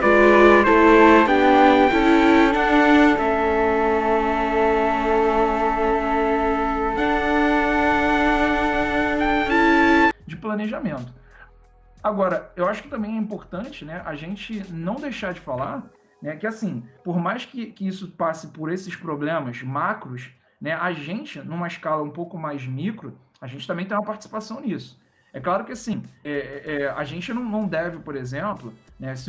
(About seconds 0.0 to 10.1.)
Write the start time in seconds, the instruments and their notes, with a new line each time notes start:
0.00 cello G#3, viola F4, flute B4, trumpet D5
0.63 cello A3, viola E4, flute A4, trumpet C5
1.25 cello B3, viola D4, flute G4, trumpet G5
1.90 cello C#4, viola E4, flute A4
2.51 viola D4, cello D4, trumpet F#5
3.17 cello A3, viola C#4, trumpet E5
6.96 cello D4, viola D4, trumpet F#5
9.19 trumpet G5
9.46 cello C#4, viola E4, trumpet A5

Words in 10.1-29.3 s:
de planejamento. Agora, eu acho que também é importante né, a gente não deixar de falar né, que, assim, por mais que, que isso passe por esses problemas macros, né, a gente, numa escala um pouco mais micro, a gente também tem uma participação nisso. É claro que assim, é, é, a gente não, não deve, por exemplo, né, se